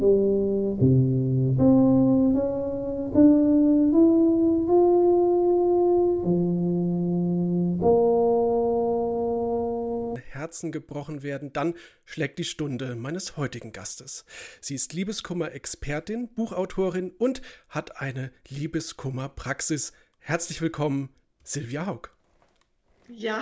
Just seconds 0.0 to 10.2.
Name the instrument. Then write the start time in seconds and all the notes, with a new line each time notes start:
tuba
0.00 G3
0.80 C3
1.58 C4
2.34 C#4
3.14 D4
3.92 E4
4.68 F4
6.23 F3
7.82 A#3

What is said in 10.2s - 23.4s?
Herzen gebrochen werden, dann schlägt die Stunde meines heutigen Gastes. Sie ist Liebeskummer-Expertin, Buchautorin und hat eine Liebeskummer-Praxis. Herzlich willkommen, Silvia Haug. Ja,